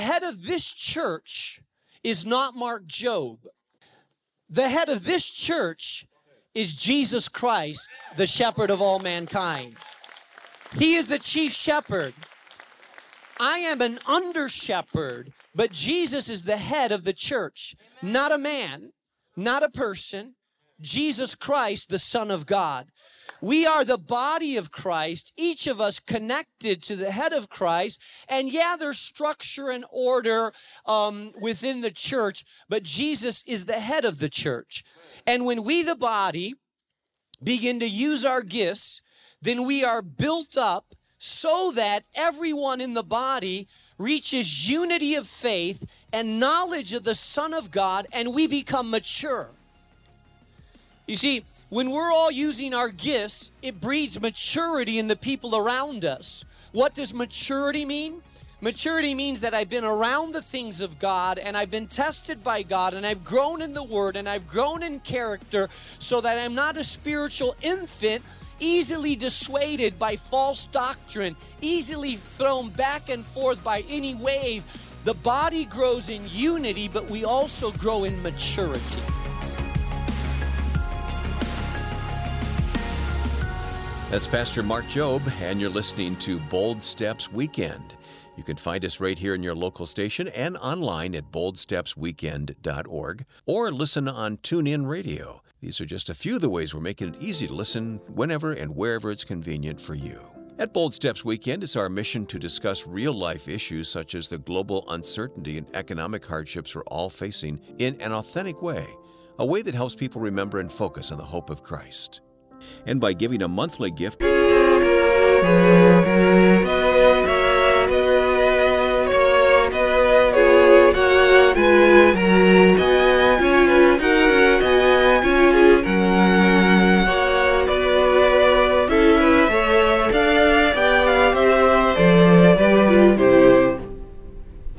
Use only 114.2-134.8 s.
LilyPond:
<<
  \new Staff \with { instrumentName = "violin" } { \time 4/4 \tempo 4 = 98 cis''1 | dis''4 e''4 dis''2 | cis''4 dis''4 cis''4 fis''4 | gis''4 ais''4 gis''2 |
fis''4 gis''2 fis''4~ | fis''2 d''2 | e''2 f''4 g''8 f''8 | e''4 d''2 c''4 | }
  \new Staff \with { instrumentName = "violin" } { \time 4/4 gis'4 ais'4 b'4 ais'4 | b'4 cis''4 b'2 | cis''4 b'4 gis'4 cis''4 | b'4 ais'4 dis''4 cis''8 b'8 |
ais'4 dis''4 cis''8 gis'8 ais'4~ | ais'4 cis''4 b'2 | a'8 b'8 cis''4 d''2 | c''2 b'4 g'4 | }
  \new Staff \with { instrumentName = "viola" } { \time 4/4 f'4. fis'8 gis'4 fis'4~ | fis'1~ | fis'2 f'4 fis'4 | f'4 fis'2 f'4 |
fis'2 f'4 cis'4~ | cis'4 fis'2. | e'4 a'2 g'4~ | g'4 a'4 g'8 f'8 e'4 | }
  \new Staff \with { instrumentName = "cello" } { \time 4/4 cis'8 c'8 ais4 f4 fis4 | b4 ais4 b2 | ais4 b2 ais4 | gis4 fis4 b4 cis'4 |
dis'8 cis'8 b4 cis'4 fis4~ | fis4 ais4 b2 | cis'4 a4 d'4 b4 | c'4 f4 g4 c4 | }
>>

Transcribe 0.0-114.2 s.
head of this church is not Mark Jobe. The head of this church is Jesus Christ, the shepherd of all mankind. He is the chief shepherd. I am an under shepherd, but Jesus is the head of the church, not a man, not a person. Jesus Christ, the Son of God. We are the body of Christ, each of us connected to the head of Christ. And yeah, there's structure and order um, within the church, but Jesus is the head of the church. And when we, the body, begin to use our gifts, then we are built up so that everyone in the body reaches unity of faith and knowledge of the Son of God and we become mature. You see, when we're all using our gifts, it breeds maturity in the people around us. What does maturity mean? Maturity means that I've been around the things of God and I've been tested by God and I've grown in the Word and I've grown in character so that I'm not a spiritual infant easily dissuaded by false doctrine, easily thrown back and forth by any wave. The body grows in unity, but we also grow in maturity. That's Pastor Mark Jobe, and you're listening to Bold Steps Weekend. You can find us right here in your local station and online at boldstepsweekend.org or listen on TuneIn Radio. These are just a few of the ways we're making it easy to listen whenever and wherever it's convenient for you. At Bold Steps Weekend, it's our mission to discuss real life issues such as the global uncertainty and economic hardships we're all facing in an authentic way, a way that helps people remember and focus on the hope of Christ. And by giving a monthly gift